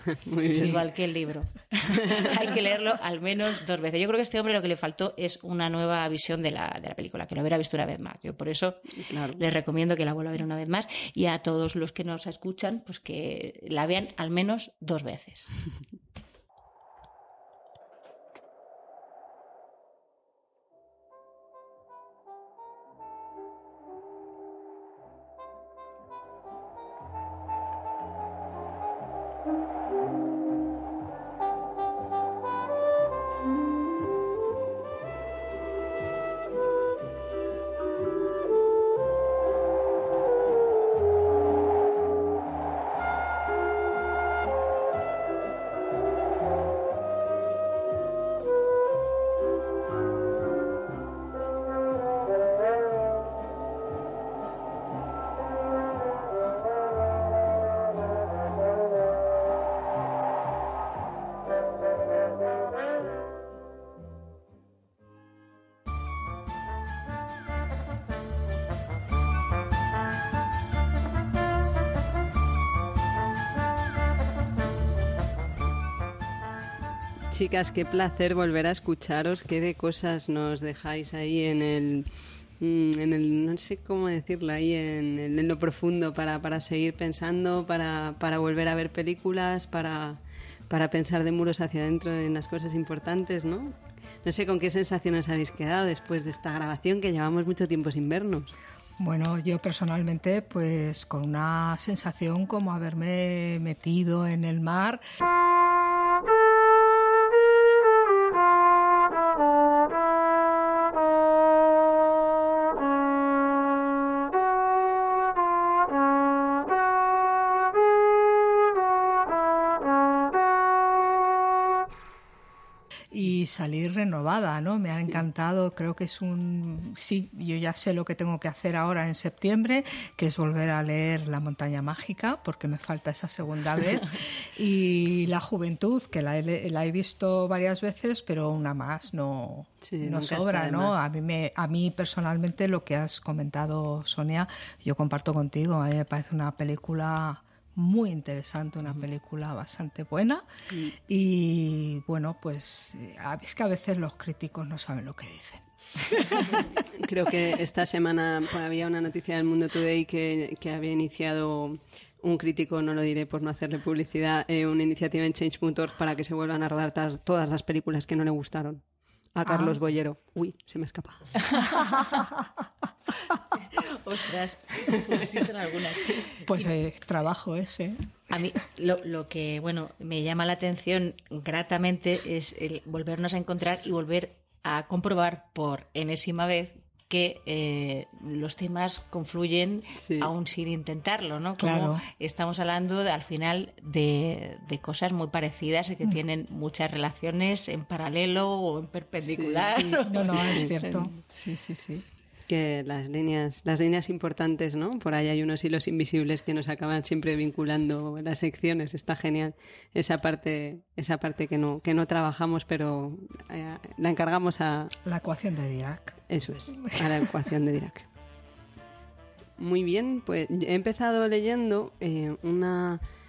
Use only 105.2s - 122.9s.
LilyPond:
\new Staff \with { instrumentName = "trombone" } { \time 4/4 \tempo 4 = 115 f'2 a'2 | ais'4 a'8 g'8 f'4. e'8 | d'4 e'2 dis'4~ | dis'2~ dis'8 cis'4.~ |
cis'4. fis'2 f'8~ | f'8 cis'4. fis'2 | gis'2 fis'4 e'4 | cis'4 fis'2. | }